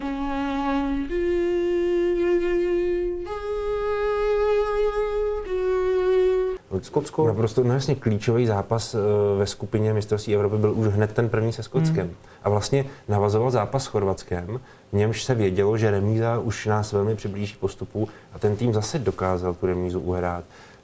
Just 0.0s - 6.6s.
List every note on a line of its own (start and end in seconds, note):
0.00 1.09 C#4
1.09 3.25 F4
3.25 5.43 G#4
5.45 6.55 F#4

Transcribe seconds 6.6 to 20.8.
Skotsko. Naprosto no jasně klíčový zápas eh, ve skupině mistrovství Evropy byl už hned ten první se Skotskem. Mm. A vlastně navazoval zápas s Chorvatskem, v němž se vědělo, že remíza už nás velmi přiblíží postupu a ten tým zase dokázal tu remízu uhrát